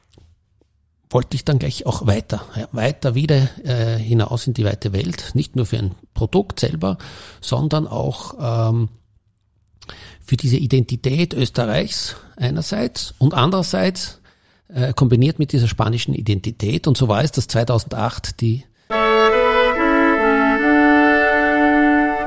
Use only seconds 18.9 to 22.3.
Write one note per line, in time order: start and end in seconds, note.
18.90 19.31 A3
18.90 19.73 A4
18.90 19.31 C#5
18.90 20.58 E5
19.31 19.74 B3
19.31 19.74 B4
19.74 20.17 C#4
19.74 20.17 E4
19.74 22.26 A4
20.17 20.59 A3
20.17 20.57 C#4
20.57 22.26 D4
20.57 22.26 F#5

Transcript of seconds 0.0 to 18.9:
wollte ich dann gleich auch weiter, ja, weiter wieder äh, hinaus in die weite Welt, nicht nur für ein Produkt selber, sondern auch ähm, für diese Identität Österreichs einerseits und andererseits äh, kombiniert mit dieser spanischen Identität. Und so war es, dass 2008 die